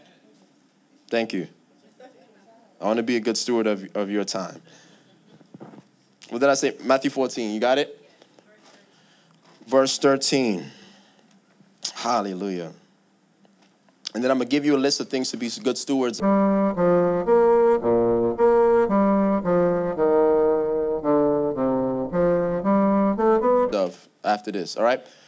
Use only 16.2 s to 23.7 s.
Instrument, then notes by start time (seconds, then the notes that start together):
bassoon
16.20 G3
16.75 F3
17.25 A#3
17.81 A#2
18.37 A#3
18.88 G3
19.43 F3
19.95 D#3
21.02 D3
21.54 C3
22.11 F3
22.63 G3
23.16 A3
23.40 B3